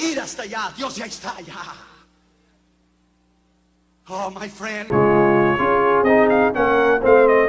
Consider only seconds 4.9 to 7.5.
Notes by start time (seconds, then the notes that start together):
4.90 C#3 G#3 F4 C#5
5.58 C#4 F4 G#4
6.02 C4 D#4 D#5
6.29 F5
6.53 A#3 C#4 A#4 F#5
7.01 A3 C4 C5 F5
7.27 D#5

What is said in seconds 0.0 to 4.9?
ir hasta allá. Dios ya está allá. Oh, my friend,